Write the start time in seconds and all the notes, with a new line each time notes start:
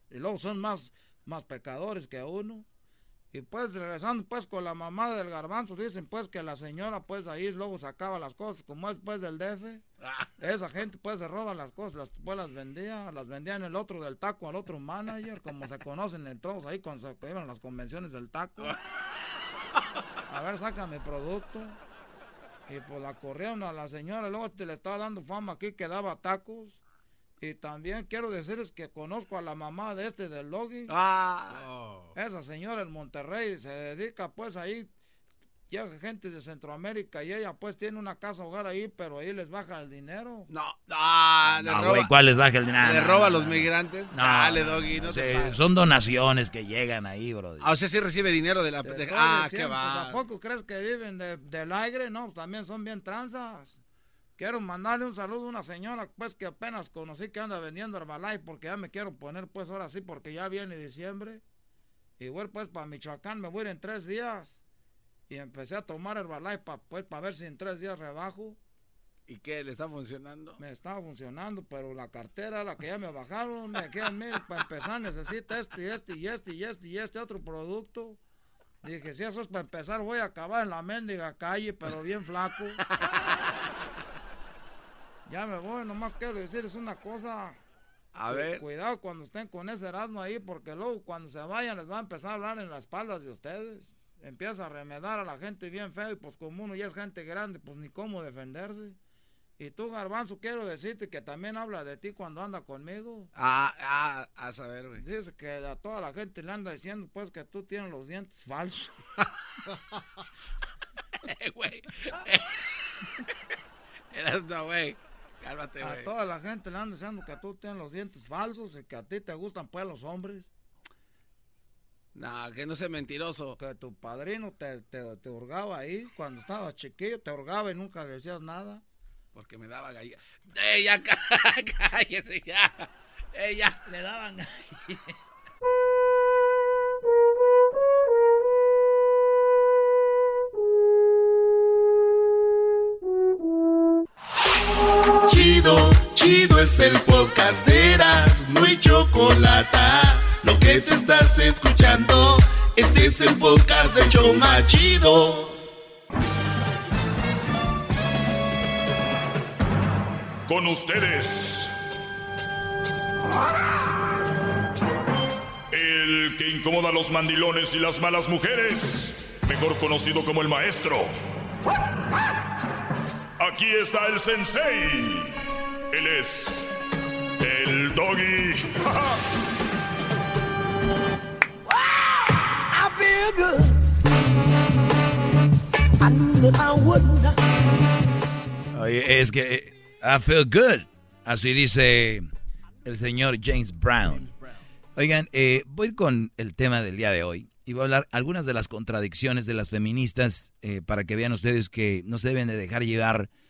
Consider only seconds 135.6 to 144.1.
135.61 B4
137.03 A#4
137.36 B4
137.73 C#5
138.07 A#4
138.40 B4
140.53 G#4
143.02 F#4
143.39 E4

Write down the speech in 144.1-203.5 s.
Chido, chido es el podcast de Eras, no hay chocolate. Lo que te estás escuchando, este es el podcast de Choma Chido. Con ustedes. El que incomoda a los mandilones y las malas mujeres, mejor conocido como el maestro. Aquí está el sensei. Él es el doggy. Oye, es que eh, I feel good. Así dice el señor James Brown. Oigan, eh, voy con el tema del día de hoy y voy a hablar algunas de las contradicciones de las feministas eh, para que vean ustedes que no se deben de dejar llevar